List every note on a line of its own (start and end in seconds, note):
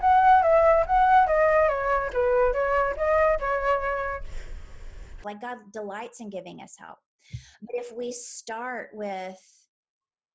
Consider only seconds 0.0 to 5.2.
0.00 0.42 F#5
0.42 0.85 E5
0.86 1.27 F#5
1.27 1.68 D#5
1.68 2.10 C#5
2.13 2.52 B4
2.52 2.95 C#5
2.96 3.39 D#5
3.39 4.23 C#5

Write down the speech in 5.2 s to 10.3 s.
Like God delights in giving us help. But if we start with